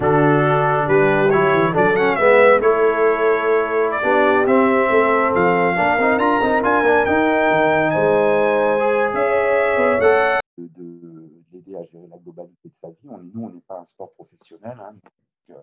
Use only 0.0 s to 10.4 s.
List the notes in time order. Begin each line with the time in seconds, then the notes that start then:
0.00 D3 D4 F#4 A4
0.85 G3 G4 B4
1.30 F#3 E4 C#5
1.52 E3
1.71 F#3 D4 A4 D5
1.95 C#4 F#5
2.15 G#3 B3 B4 E5
2.60 A3 E4 A4 C#5
3.91 D5
4.02 B3 D4 G4
4.46 C4 E5
4.88 A3 A4
5.34 F3 F5
5.75 A#3 D4 A#4
5.98 C4 D#4
6.17 D4 F4 A#5
6.41 C4 D#4
6.62 D4 F4 G#5
6.82 A#3 D4
7.05 D#4 G5
7.50 D#3
7.90 G#3 C5 G#5
8.79 G#4
9.13 C#4 C#5 E5
9.76 B3
9.99 A3 A4 F#5